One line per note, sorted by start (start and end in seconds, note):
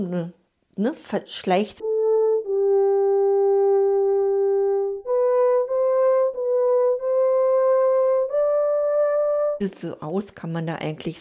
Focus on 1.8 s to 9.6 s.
1.80 2.44 A4
2.44 5.05 G4
5.05 5.67 B4
5.67 6.33 C5
6.34 6.99 B4
6.99 8.29 C5
8.29 9.60 D5